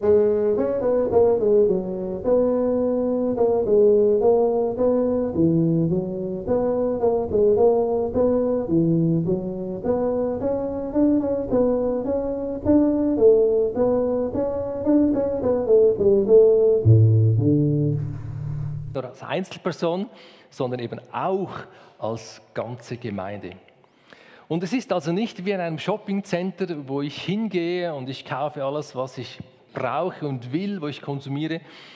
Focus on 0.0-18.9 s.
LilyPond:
\new Staff \with { instrumentName = "tuba" } { \time 4/4 \tempo 4 = 107 gis4 cis'8 b8 ais8 gis8 fis4 | b2 ais8 gis4 ais8~ | ais8 b4 e4 fis4 b8~ | b8 ais8 gis8 ais4 b4 e8~ |
e8 fis4 b4 cis'4 d'8 | cis'8 b4 cis'4 d'4 a8~ | a8 b4 cis'4 d'8 cis'8 b8 | a8 g8 a4 a,4 d4 | }